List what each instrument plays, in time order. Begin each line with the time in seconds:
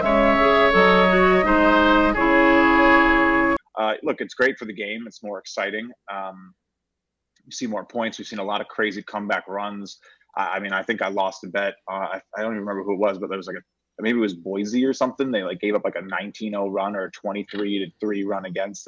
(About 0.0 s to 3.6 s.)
0.00 bassoon C#3, clarinet G#3, oboe C#5, flute E5
0.39 clarinet G#4
0.71 bassoon F#3, clarinet A4, flute D#5
1.08 clarinet F#4
1.42 bassoon G#3, clarinet D#4, oboe C5
2.13 bassoon C#3, clarinet E4, oboe G#4, flute C#5